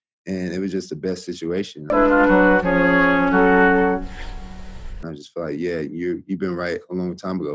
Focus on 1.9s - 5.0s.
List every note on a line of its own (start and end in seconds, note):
1.90 2.27 G#3
1.90 2.60 D4
1.90 2.08 E4
1.90 2.62 B4
2.09 2.26 F4
2.28 2.62 F#3
2.28 2.63 F#4
2.62 3.31 F3
2.62 4.03 C#4
2.62 3.31 G#4
2.62 3.31 C#5
3.31 4.01 F#3
3.31 4.01 F#4
3.31 4.01 A4